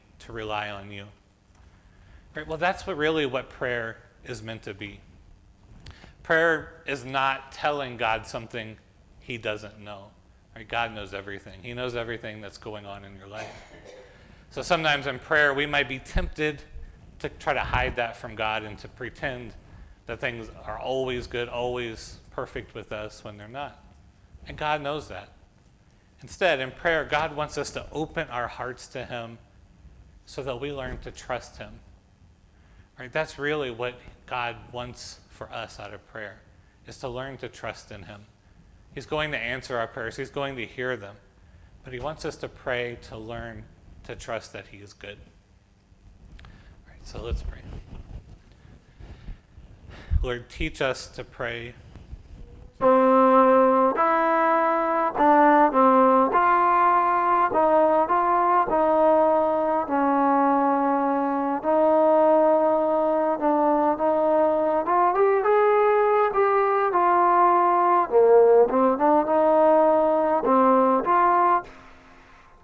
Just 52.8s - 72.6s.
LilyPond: \new Staff \with { instrumentName = "trombone" } { \time 4/4 \tempo 4 = 102 c'2 e'2 | d'4 c'4 f'2 | dis'4 f'4 dis'2 | cis'2. dis'4~ |
dis'2 d'4 dis'4~ | dis'8 f'8 g'8 gis'4. g'4 | f'2 ais4 c'8 d'8 | dis'2 c'4 f'4 | }